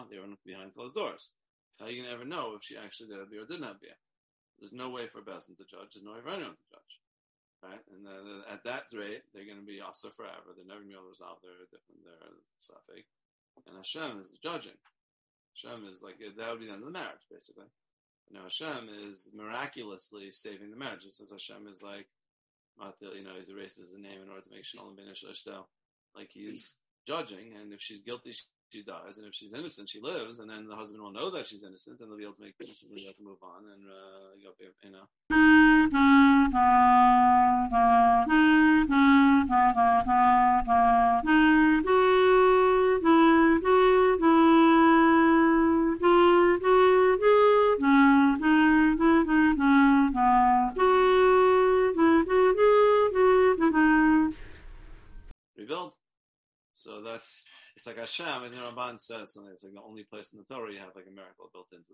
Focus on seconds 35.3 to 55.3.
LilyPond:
\new Staff \with { instrumentName = "clarinet" } { \time 4/4 \tempo 4 = 101 dis'4 cis'4 b2 | ais4 dis'4 cis'4 b8 ais8 | b4 ais4 dis'4 fis'4~ | fis'4 e'4 fis'4 e'4~ |
e'2 f'4 fis'4 | gis'4 cis'4 dis'4 e'8 dis'8 | cis'4 b4 fis'2 | e'8 fis'8 gis'4 fis'8. e'16 dis'4 | }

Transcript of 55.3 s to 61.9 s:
rebuild. So that's it's like Hashem, and you know, Ramban says something. It's like the only place in the Torah you have like a miracle built into